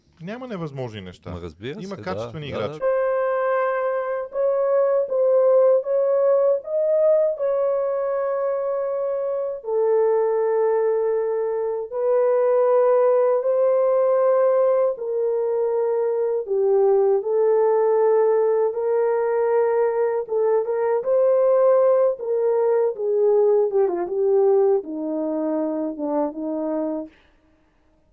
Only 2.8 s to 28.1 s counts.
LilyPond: \new Staff \with { instrumentName = "horn" } { \time 4/4 \tempo 4 = 79 c''2 cis''4 c''4 | cis''4 dis''4 cis''2~ | cis''4 a'2. | b'2 c''2 |
ais'2 g'4 a'4~ | a'4 ais'2 a'8 ais'8 | c''4. ais'4 gis'4 g'16 f'16 | g'4 dis'4. d'8 dis'4 | }